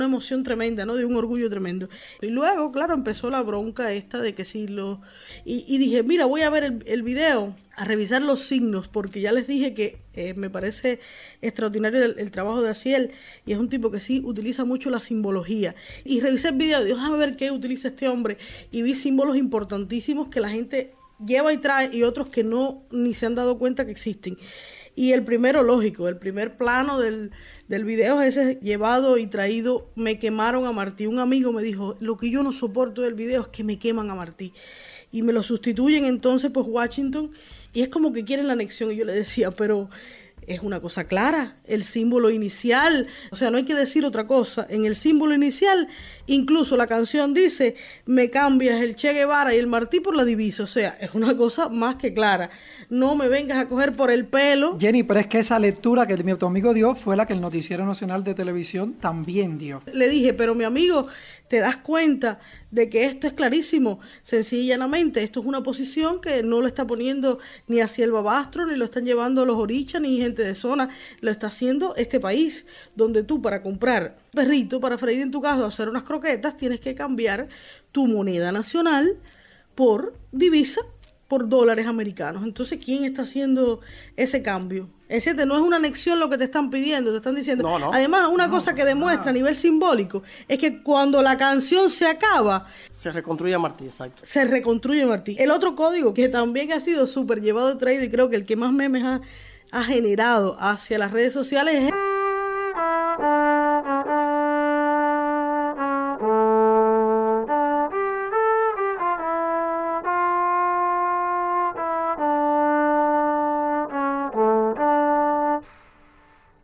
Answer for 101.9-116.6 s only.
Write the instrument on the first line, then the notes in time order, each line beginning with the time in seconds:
trombone
101.90 G4
102.75 E4
103.21 D4
103.84 C#4
104.05 D4
105.76 C#4
106.21 A3
107.47 D4
107.91 G4
108.31 A4
108.76 G4
108.99 F4
109.19 E4
110.04 F4
111.76 E4
112.18 D4
113.89 C#4
114.33 A3
114.76 D4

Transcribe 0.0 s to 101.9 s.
emoción tremenda, ¿no? De un orgullo tremendo. Y luego, claro, empezó la bronca esta de que si lo... Y, dije, mira, voy a ver el, video, a revisar los signos, porque ya les dije que eh, me parece extraordinario el, trabajo de Asiel, y es un tipo que sí utiliza mucho la simbología. Y revisé el video, dije, déjame ver qué utiliza este hombre, y vi símbolos importantísimos que la gente lleva y trae, y otros que no ni se han dado cuenta que existen. Y el primero, lógico, el primer plano del, del video es ese llevado y traído, me quemaron a Martí. Un amigo me dijo, lo que yo no soporto del video es que me queman a Martí. Y me lo sustituyen entonces pues Washington y es como que quieren la anexión. Y yo le decía, pero es una cosa clara, el símbolo inicial, o sea, no hay que decir otra cosa. En el símbolo inicial, incluso la canción dice, me cambias el Che Guevara y el Martí por la divisa, o sea, es una cosa más que clara. No me vengas a coger por el pelo. Jenny, pero es que esa lectura que mi tu amigo dio fue la que el Noticiero Nacional de Televisión también dio. Le dije, pero mi amigo, te das cuenta de que esto es clarísimo, sencilla y llanamente, esto es una posición que no lo está poniendo ni hacia el Babastro, ni lo están llevando los orichas, ni gente de zona, lo está haciendo este país, donde tú para comprar perrito, para freír en tu casa hacer unas croquetas, tienes que cambiar tu moneda nacional por divisa, por dólares americanos. Entonces, ¿quién está haciendo ese cambio? Ese te- no es una anexión lo que te están pidiendo, te están diciendo. No, no. Además, una cosa que demuestra a nivel simbólico es que cuando la canción se acaba, Se reconstruye a Martí, exacto. se reconstruye Martí. El otro código que también ha sido súper llevado y traído y creo que el que más memes ha, ha generado hacia las redes sociales es